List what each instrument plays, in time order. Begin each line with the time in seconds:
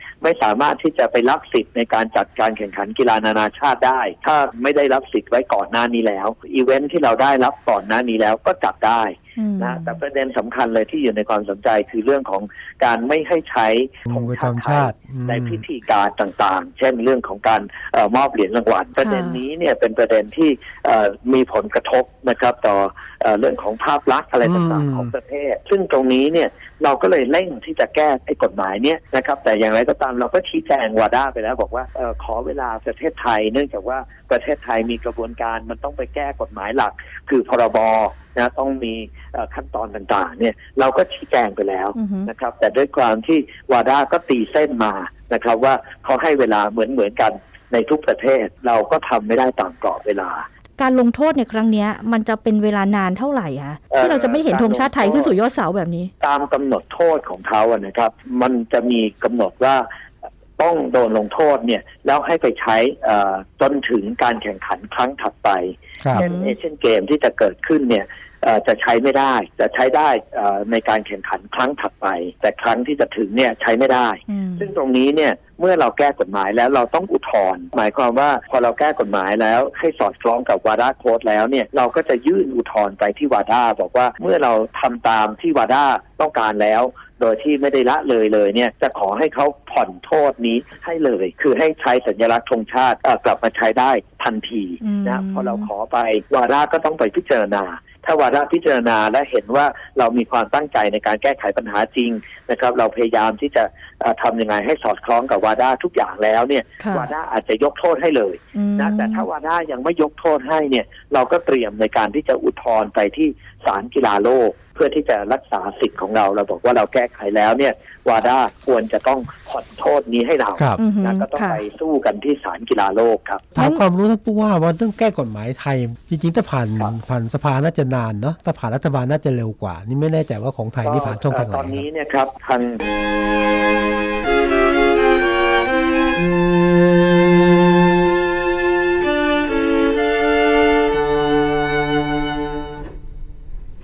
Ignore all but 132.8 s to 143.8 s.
132.80 cello G#3, viola D#4, violin C5 G#5
134.23 cello C#4, viola F4, violin G#4 F5
134.49 violin G4 E5
134.72 violin G#4 F5
134.96 cello C4, violin G5
135.19 cello A#3, violin C#5
135.66 cello C4, viola E4, violin C5
135.92 violin G#5
136.16 cello F3, viola F4
136.30 violin A5
138.07 cello F4
139.03 cello D4, violin D5
139.48 cello C#4, viola E4, violin A4
139.94 cello D4, viola D4, violin F5
140.91 cello D3, violin F#5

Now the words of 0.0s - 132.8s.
ไม่สามารถที่จะไปรับสิทธิ์ในการจัดการแข่งขันกีฬานานาชาติได้ ถ้าไม่ได้รับสิทธิ์ไว้ก่อนหน้านี้แล้วอีเวนท์ที่เราได้รับก่อนหน้านี้แล้วก็จัดได้นะแต่ประเด็นสำคัญเลยที่อยู่ในความสนใจคือเรื่องของการไม่ให้ใช้ธงชาติในพิธีการต่างๆ เช่นเรื่องของการมอบเหรียญรางวัลประเด็นนี้เนี่ยเป็นประเด็นที่มีผลกระทบนะครับต่อเรื่องของภาพลักษณ์อะไรต่างๆของประเทศ ซึ่งตรงนี้เนี่ยเราก็เลยเร่งที่จะแก้ไอ้กฎหมายเนี้ยนะครับแต่อย่างไรก็ตามเราก็ชี้แจงวาด้าไปแล้ว บอกว่าขอเวลาประเทศไทย เนื่องจากว่าประเทศไทยมีกระบวนการมันต้องไปแก้กฎหมายหลักคือพรบนะต้องมีขั้นตอนต่างๆ เนี่ยเราก็ชี้แจงไปแล้วนะครับ แต่ด้วยความที่วาด้าก็ตีเส้นมานะครับ ว่าเขาให้เวลาเหมือนเหมือนกันในทุกประเทศเราก็ทำไม่ได้ตามกรอบเวลาการลงโทษในครั้งเนี้ยมันจะเป็นเวลานานเท่าไหร่คะเอ่อที่เราจะไม่เห็นธงชาติไทยขึ้นสู่ยอดเสาแบบนี้ ตามกำหนดโทษของเขาอะนะครับ มันจะมีกำหนดว่าต้องโดนลงโทษเนี่ยแล้วให้ไปใช้เอ่อจนถึงการแข่งขันครั้งถัดไปครับเช่นเอเชียนเกมที่จะเกิดขึ้นเนี่ยเอ่อจะใช้ไม่ได้ จะใช้ได้เอ่อในการแข่งขันครั้งถัดไปแต่ครั้งที่จะถึงเนี่ยใช้ไม่ได้อืมซึ่งตรงนี้เนี่ยเมื่อเราแก้กฎหมายแล้วเราต้องอุทธรณ์หมายความว่าพอเราแก้กฎหมายแล้วให้สอดคล้องกับวาดาโค้ดแล้วเนี่ยเราก็จะยื่นอุทธรณ์ไปที่วาดาบอกว่าเมื่อเราทำตามที่วาดาต้องการแล้วโดยที่ไม่ได้ละเลยเลยเนี่ยจะขอให้เขาผ่อนโทษนี้ให้เลย คือให้ใช้สัญลักษณ์ธงชาติเอ่อกลับมาใช้ได้ทันทีอืมนะพอเราขอไปวาดาก็ต้องไปพิจารณาถ้าวาระพิจารณาและเห็นว่าเรามีความตั้งใจในการแก้ไขปัญหาจริงนะครับ เราพยายามที่จะเอ่อทำยังไงให้สอดคล้องกับวาด้าทุกอย่างแล้วเนี่ยค่ะวาด้าอาจจะยกโทษให้เลยอืมนะแต่ถ้าวาด้ายังไม่ยกโทษให้เนี่ย เราก็เตรียมในการที่จะอุทธรณ์ไปที่ศาลกีฬาโลก เพื่อที่จะรักษาสิทธิ์ของเราเราบอกว่าเราแก้ไขแล้วเนี่ยวาด้าควรจะต้องผ่อนโทษนี้ให้เราครับอือหือนะก็ต้องค่ะไปสู้กันที่ศาลกีฬาโลกครับถามความรู้ท่านผู้ว่าว่าเรื่องแก้กฎหมายไทยจริงๆถ้าผ่านครับผ่านสภาน่าจะนานเนาะถ้าผ่านรัฐบาลน่าจะเร็วกว่า นี่ไม่แน่ใจว่าของไทยนี่ผ่านช่องทางไหนตอนนี้ครับเนี่ยครับทาง